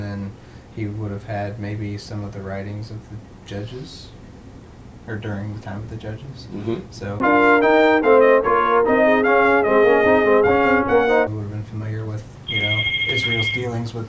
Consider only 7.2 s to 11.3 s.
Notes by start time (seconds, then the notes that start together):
7.20 D4 F4 A#4 F5
7.61 D#4 G5
8.02 A3 C4 C5 F5
8.20 D#5
8.42 A#3 F4 A#4 C#5
8.84 C4 D#4 D#5
9.04 G#4
9.23 C#4 F5
9.63 G#3 C4 D#5
9.83 A#3 C#4
10.04 C4 D#4
10.24 G#3 C4
10.43 C#4 F5
10.64 C4
10.86 A#3 A#4 F#5
11.07 D#4 C5